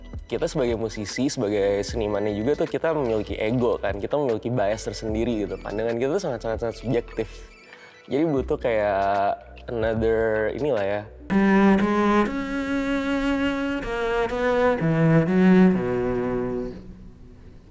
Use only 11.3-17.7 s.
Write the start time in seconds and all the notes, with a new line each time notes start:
11.30 G3
11.80 G#3
12.26 C#4
13.83 A#3
14.29 B3
14.80 E3
15.27 F#3
15.74 B2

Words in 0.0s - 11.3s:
kita sebagai musisi, sebagai senimannya juga tuh kita memiliki ego kan, kita memiliki bias tersendiri gitu. Pandangan kita tuh sangat-sangat sangat subjektif. Jadi butuh kayak another inilah ya,